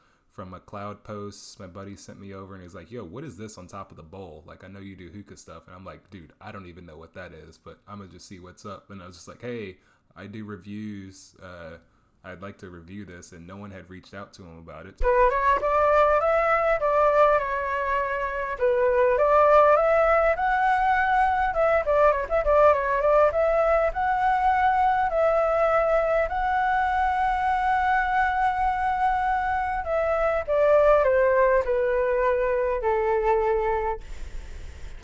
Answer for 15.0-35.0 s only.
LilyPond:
\new Staff \with { instrumentName = "flute" } { \time 4/4 \tempo 4 = 101 b'8 cis''8 d''4 e''4 d''4 | cis''2 b'4 d''4 | e''4 fis''2 e''8 d''8 | cis''16 e''16 d''8 cis''8 d''8 e''4 fis''4~ |
fis''4 e''2 fis''4~ | fis''1~ | fis''4 e''4 d''4 c''4 | b'2 a'2 | }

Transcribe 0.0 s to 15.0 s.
from a cloud post my buddy sent me over and he's like, yo, what is this on top of the bowl? Like, I know you do hookah stuff. And I'm like, dude, I don't even know what that is, but I'm to just see what's up. And I was just like, hey, I do reviews. Uh, I'd like to review this, and no one had reached out to him about it.